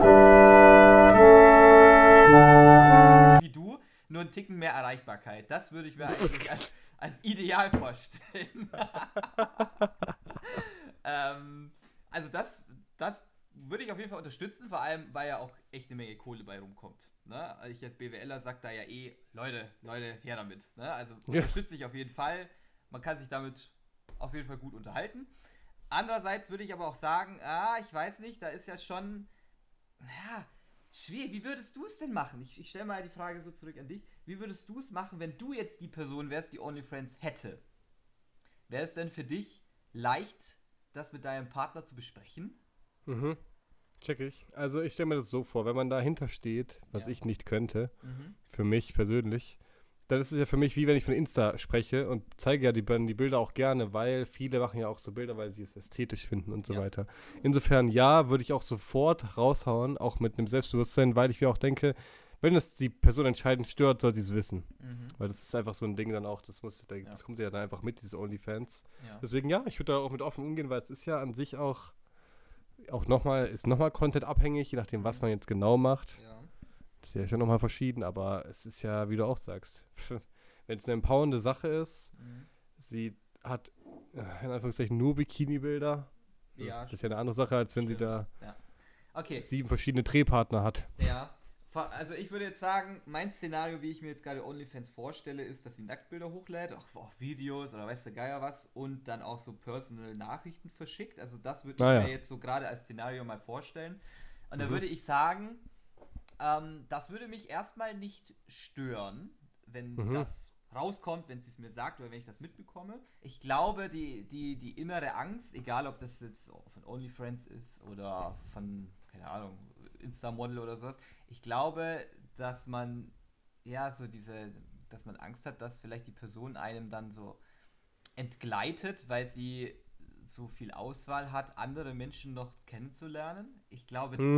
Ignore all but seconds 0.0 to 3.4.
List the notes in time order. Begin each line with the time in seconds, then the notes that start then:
0.00 G3 D4 B4 E5
1.12 A3 C#4 A4
2.25 D3 D4 F#5
2.86 C#4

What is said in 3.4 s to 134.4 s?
wie du, nur einen Ticken mehr Erreichbarkeit. Das würde ich mir eigentlich als, als ideal vorstellen. ähm, also das, das würde ich auf jeden Fall unterstützen, vor allem, weil ja auch echt eine Menge Kohle bei rumkommt. Ne? Also ich als BWLer sage da ja eh, Leute, Leute, her damit. Ne? Also Ja. unterstütze ich auf jeden Fall. Man kann sich damit auf jeden Fall gut unterhalten. Andererseits würde ich aber auch sagen, ah, ich weiß nicht, da ist ja schon, ja, schwierig. Wie würdest du es denn machen? Ich, ich stelle mal die Frage so zurück an dich. Wie würdest du es machen, wenn du jetzt die Person wärst, die OnlyFriends hätte? Wäre es denn für dich leicht, das mit deinem Partner zu besprechen? Mhm. Check ich. Also ich stelle mir das so vor, wenn man dahinter steht, was Ja. ich nicht könnte, für mich persönlich, dann ist es ja für mich wie wenn ich von Insta spreche und zeige ja die, die Bilder auch gerne, weil viele machen ja auch so Bilder, weil sie es ästhetisch finden und so Ja. weiter. Insofern ja, würde ich auch sofort raushauen, auch mit einem Selbstbewusstsein, weil ich mir auch denke, wenn es die Person entscheidend stört, soll sie es wissen. Mhm. Weil das ist einfach so ein Ding dann auch, das muss, das Ja. kommt ja dann einfach mit, diese OnlyFans. Ja. Deswegen ja, ich würde da auch mit offen umgehen, weil es ist ja an sich auch, auch nochmal, ist nochmal Content abhängig, je nachdem, was man jetzt genau macht. ja. Das ist ja schon nochmal verschieden, aber es ist ja, wie du auch sagst, wenn es eine empowernde Sache ist, Mhm. sie hat äh, in Anführungszeichen nur Bikini-Bilder. Ja, das ist ja eine andere Sache, als wenn sie stimmt. da Okay, sieben verschiedene Drehpartner hat. ja. Also ich würde jetzt sagen, mein Szenario, wie ich mir jetzt gerade OnlyFans vorstelle, ist, dass sie Nacktbilder hochlädt, auch, auch Videos oder weiß der Geier was und dann auch so personal Nachrichten verschickt. Also das würde Ah, ich ja. mir jetzt so gerade als Szenario mal vorstellen. Und da Mhm. würde ich sagen, ähm, das würde mich erstmal nicht stören, wenn Mhm. das rauskommt, wenn sie es mir sagt oder wenn ich das mitbekomme. Ich glaube, die, die, die innere Angst, egal ob das jetzt von OnlyFriends ist oder von, keine Ahnung, Insta-Model oder sowas. Ich glaube, dass man, ja, so diese, dass man Angst hat, dass vielleicht die Person einem dann so entgleitet, weil sie so viel Auswahl hat, andere Menschen noch kennenzulernen. Ich glaube, mhm.